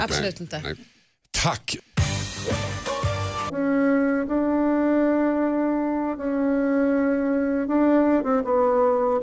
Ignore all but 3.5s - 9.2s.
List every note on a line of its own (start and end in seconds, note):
3.50 4.26 C#4
4.27 6.17 D4
6.17 7.67 C#4
7.67 8.23 D4
8.23 8.42 C4
8.44 9.20 B3